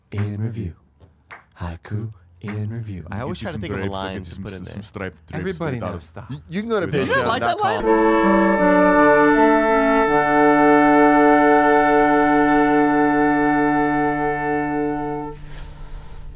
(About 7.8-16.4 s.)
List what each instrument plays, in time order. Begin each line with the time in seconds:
7.80 bassoon A3, clarinet E4, oboe A4, flute C#5
8.22 bassoon G3
8.57 bassoon F#3, clarinet D4, flute D5
8.95 bassoon D3
9.33 bassoon A3, flute E5
9.67 clarinet C#4
10.06 bassoon D3, clarinet D4, flute F#5